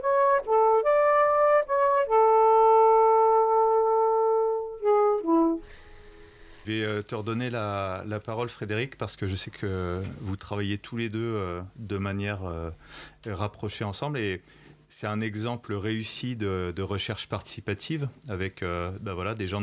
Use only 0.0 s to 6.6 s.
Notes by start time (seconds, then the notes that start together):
0.00 C#5
0.45 A4
0.82 D5
1.65 C#5
2.06 A4
4.79 G#4
5.20 E4